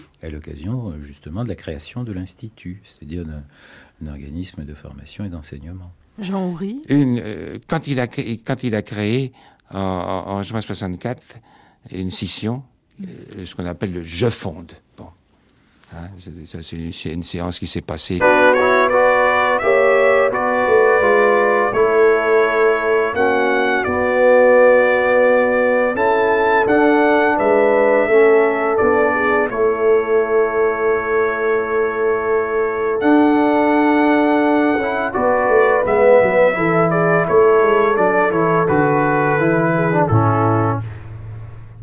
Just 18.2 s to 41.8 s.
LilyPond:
<<
  \new Staff \with { instrumentName = "trumpet" } { \time 4/4 \tempo 4 = 85 b'8 cis''8 d''4 e''4 d''4~ | d''4 cis''2 fis''4 | d''2. a''4 | fis''4 e''2 d''4 |
cis''1~ | cis''4 fis''2. | d''4 e''4. d''8 cis''4 | d''8 cis''8 b'2 a'4 | }
  \new Staff \with { instrumentName = "horn" } { \time 4/4 fis'4 b'4 cis''4 b'4~ | b'4 a'2 fis'4~ | fis'2. a'4~ | a'4 b'4 a'4. gis'8 |
a'1~ | a'1 | b'2 a'8 gis'8 a'4~ | a'2~ a'8 gis'8 e'4 | }
  \new Staff \with { instrumentName = "trombone" } { \time 4/4 d'8 e'8 fis'4 g'4 fis'4 | f'4 e'2 cis'4 | b2. e'4 | d'2 cis'4 d'4 |
e'1~ | e'4 d'2~ d'8 e'8 | fis'4 b4 e'2 | d'8 e'8 fis'4 e'8. d'16 cis'4 | }
  \new Staff \with { instrumentName = "tuba" } { \time 4/4 b2 ais4 b8 a8 | gis4 a2 ais4 | b2. cis'4 | d'4 gis4 a4 b4 |
a1~ | a4 d'2~ d'8 cis'8 | b8 a8 gis8 fis8 e4 a8 gis8 | fis8 e8 d4 e4 a,4 | }
>>